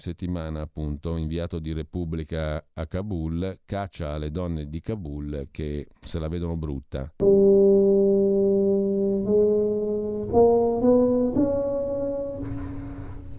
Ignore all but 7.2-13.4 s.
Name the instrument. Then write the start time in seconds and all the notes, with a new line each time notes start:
tuba
7.20 G3
9.25 G#3
10.32 A#3
10.81 B3
11.35 C#4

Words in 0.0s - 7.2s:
settimana appunto, inviato di Repubblica a Kabul, caccia alle donne di Kabul che se la vedono brutta